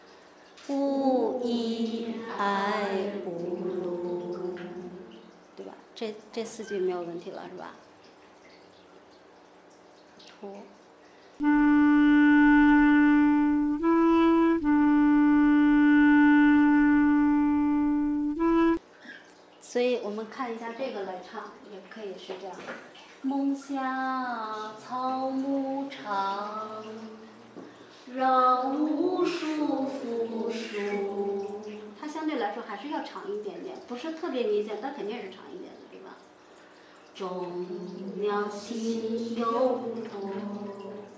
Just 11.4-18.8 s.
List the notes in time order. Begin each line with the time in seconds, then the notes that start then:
11.40 D4
13.79 E4
14.59 D4
18.36 E4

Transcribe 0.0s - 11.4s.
无依爱不，对吧？这这四句没有问题了，是吧？图